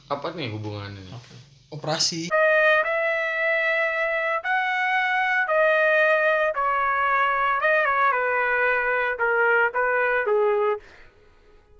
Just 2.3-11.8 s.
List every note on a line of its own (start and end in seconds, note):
2.30 2.83 D#5
2.84 4.43 E5
4.43 5.47 F#5
5.47 6.53 D#5
6.55 7.60 C#5
7.60 7.85 D#5
7.85 8.11 C#5
8.11 9.18 B4
9.18 9.71 A#4
9.74 10.26 B4
10.26 10.79 G#4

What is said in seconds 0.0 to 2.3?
Apa nih hubungannya? Nih? operasi.